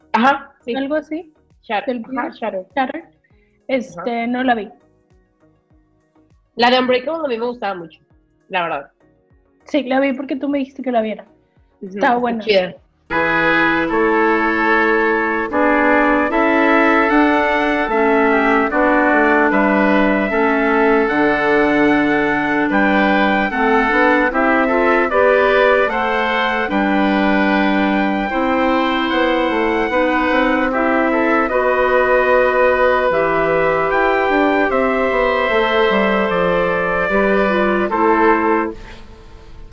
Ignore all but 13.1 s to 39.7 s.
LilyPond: <<
  \new Staff \with { instrumentName = "trumpet" } { \time 4/4 \tempo 4 = 75 b'4 cis''2 d''4 | e''4 fis''4 e''4 d''4 | e''2 fis''2 | g''4 fis''4 e''4 d''4 |
fis''4 g''2. | fis''2 e''4 dis''4~ | dis''4 e''4 g''4 e''4~ | e''4 d''2 c''4 | }
  \new Staff \with { instrumentName = "oboe" } { \time 4/4 gis'4 a'2 gis'4 | a'2~ a'8 g'8 fis'4 | b'4 a'2. | b'4 a'4 g'8 a'8 b'4 |
c''4 b'2 c''4~ | c''4 b'4 g'8 a'8 b'4~ | b'2. c''4~ | c''2 b'4 a'4 | }
  \new Staff \with { instrumentName = "clarinet" } { \time 4/4 e'2. d'4 | e'4 d'4 cis'4 d'4~ | d'4 cis'4 d'2~ | d'4 c'8 d'8 e'8 f'8 g'4 |
a'4 d'2 e'4~ | e'4 dis'4 e'4 fis'4~ | fis'4 g'2. | a'2 g'8 f'8 e'4 | }
  \new Staff \with { instrumentName = "bassoon" } { \time 4/4 e4 a2 b4 | cis'4 d'4 a4 b8 a8 | g4 a4 d2 | g4 a8 b8 c'4 b4 |
a4 g2 c'4 | b8 a8 b8 c'4. b4~ | b4 e4 e'8 d'8 c'8 b8 | a8 g8 f4 g4 a4 | }
>>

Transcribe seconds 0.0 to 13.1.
Ajá, sí. Algo así. Shatter. del Ajá, virus. Shatter. Shattered. Este, no la vi. La de Unbreakable a mí me gustaba mucho, la verdad. Sí, la vi porque tú me dijiste que la viera. Está buena. chida.